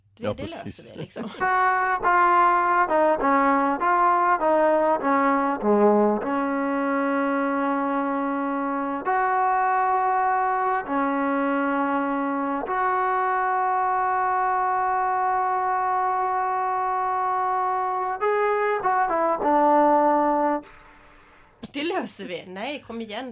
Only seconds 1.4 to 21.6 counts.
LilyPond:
\new Staff \with { instrumentName = "trombone" } { \time 4/4 \tempo 4 = 100 fis'4 f'4. dis'8 cis'4 | f'4 dis'4 cis'4 gis4 | cis'1~ | cis'8. fis'2. cis'16~ |
cis'2~ cis'8. fis'4~ fis'16~ | fis'1~ | fis'1 | gis'4 fis'8 e'8 d'2 | }